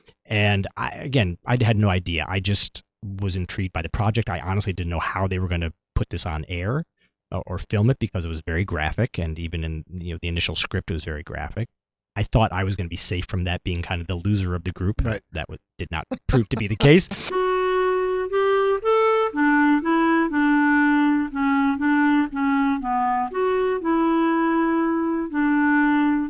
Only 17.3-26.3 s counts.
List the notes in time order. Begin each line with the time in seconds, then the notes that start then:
17.30 F#4
18.29 G4
18.81 A4
19.32 D4
19.81 E4
20.29 D4
21.31 C#4
21.77 D4
22.32 C#4
22.80 B3
23.30 F#4
23.80 E4
25.30 D4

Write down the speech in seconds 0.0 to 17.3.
And I, again, I had no idea. I just was intrigued by the project. I honestly didn't know how they were going to put this on air or, or film it because it was very graphic, and even in you know the initial script, it was very graphic. I thought I was going to be safe from that being kind of the loser of the group. Right. That did not prove to be the case.